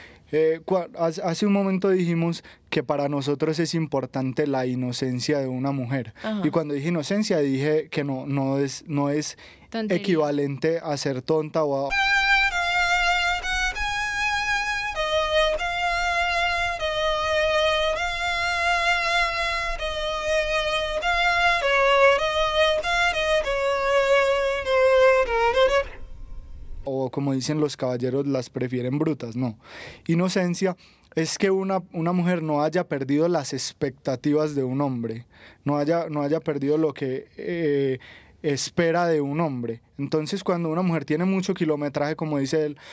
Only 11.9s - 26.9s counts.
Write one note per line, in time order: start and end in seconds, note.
11.90 12.50 G5
12.50 13.41 F5
13.43 13.73 F#5
13.75 14.94 G#5
14.94 15.55 D#5
15.58 16.79 F5
16.79 17.96 D#5
17.96 19.77 F5
19.78 21.00 D#5
21.02 21.61 F5
21.61 22.18 C#5
22.18 22.79 D#5
22.83 23.13 F5
23.13 23.43 D#5
23.44 24.64 C#5
24.64 25.25 C5
25.26 25.54 A#4
25.54 25.68 C5
25.68 25.83 C#5